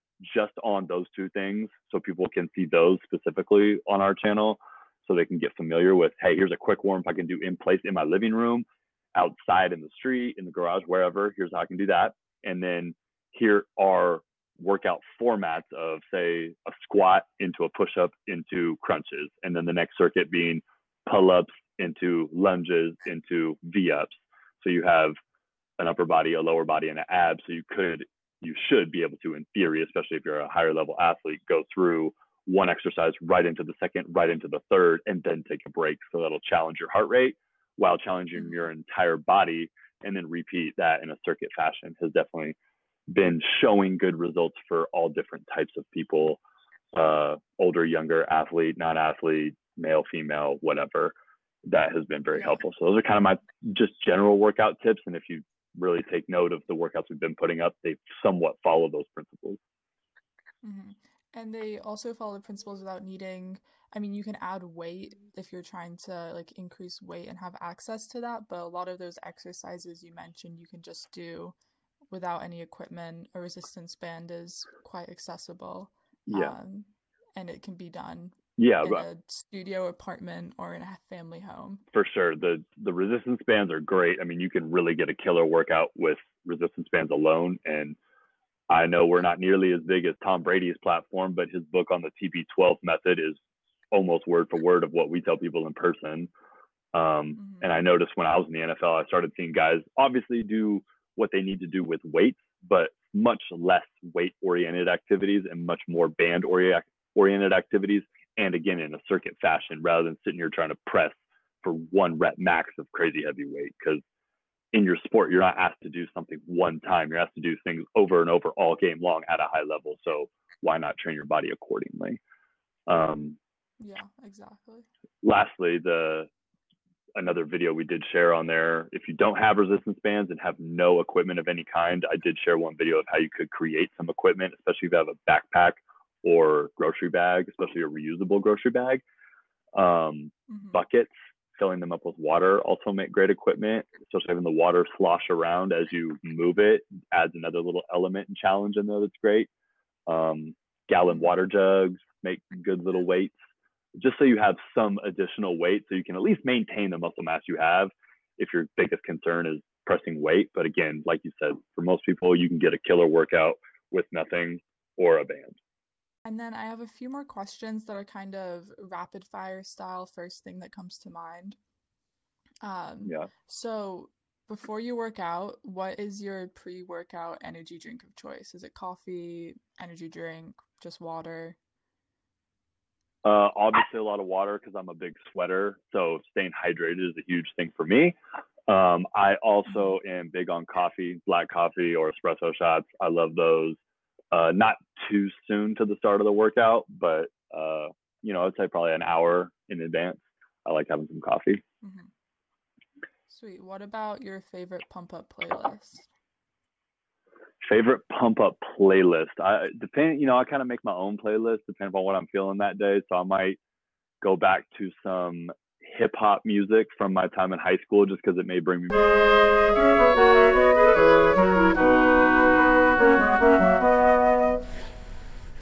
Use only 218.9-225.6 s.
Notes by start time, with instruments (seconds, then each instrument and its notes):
218.90 bassoon G#3, clarinet G#4, oboe C5, flute D#5
219.74 bassoon C#4, oboe C#5, flute E5
219.97 bassoon B3
220.13 bassoon A#3, clarinet F#4, flute F#5
220.33 flute E5
220.52 bassoon B3, flute D#5
220.75 clarinet G#4, oboe B4
220.85 clarinet A4
220.94 bassoon E3, clarinet G#4, flute C#5
221.34 bassoon F#3, clarinet F#4, oboe A#4
221.55 clarinet E4
221.74 bassoon B2, clarinet D#4, oboe F#4, flute B4
222.56 bassoon B3
222.97 bassoon A#3, clarinet C#4, flute C#5
223.17 bassoon G#3, clarinet B3
223.39 bassoon A#3, clarinet C#4, flute E5
223.58 bassoon F#3, clarinet A#3
223.78 clarinet B3, bassoon B3, flute D#5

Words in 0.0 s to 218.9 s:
just on those two things so people can see those specifically on our channel so they can get familiar with hey here's a quick warm up i can do in place in my living room outside in the street in the garage wherever here's how i can do that and then here are workout formats of say a squat into a push up into crunches and then the next circuit being pull ups into lunges into v ups so you have an upper body, a lower body, and an ab. So you could, you should be able to, in theory, especially if you're a higher level athlete, go through one exercise right into the second, right into the third, and then take a break. So that'll challenge your heart rate while challenging mm-hmm. your entire body, and then repeat that in a circuit fashion has definitely been showing good results for all different types of people uh, older, younger, athlete, non athlete, male, female, whatever. That has been very helpful. So those are kind of my just general workout tips. And if you really take note of the workouts we've been putting up, they somewhat follow those principles. Mm-hmm. And they also follow the principles without needing. I mean, you can add weight if you're trying to like increase weight and have access to that, but a lot of those exercises you mentioned you can just do without any equipment. A resistance band is quite accessible. Yeah. Um, and it can be done yeah, in a studio apartment or in a family home. For sure. The the resistance bands are great. I mean, you can really get a killer workout with resistance bands alone. And I know we're not nearly as big as Tom Brady's platform, but his book on the TB12 method is almost word for word of what we tell people in person. Um, mm-hmm. And I noticed when I was in the NFL, I started seeing guys obviously do what they need to do with weights, but much less weight oriented activities and much more band oriented activities. And again in a circuit fashion rather than sitting here trying to press for one rep max of crazy heavy weight because in your sport you're not asked to do something one time. You're asked to do things over and over all game long at a high level. So why not train your body accordingly? Um, yeah exactly. lastly the another video we did share on there if you don't have resistance bands and have no equipment of any kind i did share one video of how you could create some equipment especially if you have a backpack or grocery bag, especially a reusable grocery bag. Um, mm-hmm. Buckets, filling them up with water also make great equipment, especially having the water slosh around as you move it adds another little element and challenge in there that's great. Um, gallon water jugs make good little weights just so you have some additional weight so you can at least maintain the muscle mass you have if your biggest concern is pressing weight. But again, like you said, for most people, you can get a killer workout with nothing or a band. And then I have a few more questions that are kind of rapid fire style, first thing that comes to mind. Um, Yeah. so before you work out, what is your pre-workout energy drink of choice? Is it coffee, energy drink, just water? Uh, obviously, a lot of water because I'm a big sweater. So staying hydrated is a huge thing for me. Um, I also am big on coffee, black coffee or espresso shots. I love those. Uh, not too soon to the start of the workout, but uh, you know, I'd say probably an hour in advance. I like having some coffee. hmm Sweet. What about your favorite pump up playlist? Favorite pump up playlist. I depend, you know, I kind of make my own playlist depending on what I'm feeling that day. So I might go back to some hip hop music from my time in high school just because it may bring me